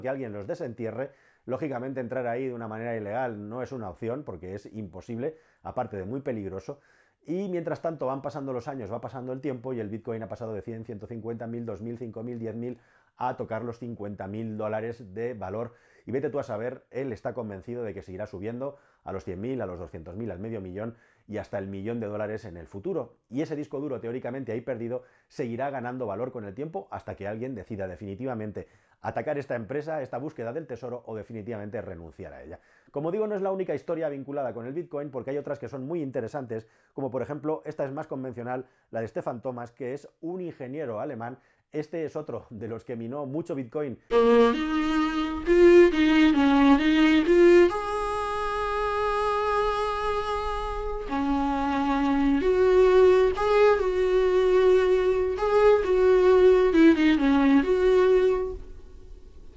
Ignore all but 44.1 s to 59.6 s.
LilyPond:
\new Staff \with { instrumentName = "viola" } { \time 4/4 \tempo 4 = 133 ais4 dis'2 f'4 | dis'4 cis'4 dis'4 f'4 | gis'1~ | gis'2.~ gis'8 cis'8~ |
cis'2~ cis'8 fis'4.~ | fis'8 gis'4 fis'2~ fis'8~ | fis'4 gis'4 fis'2 | e'8 dis'8 cis'4 fis'2 | }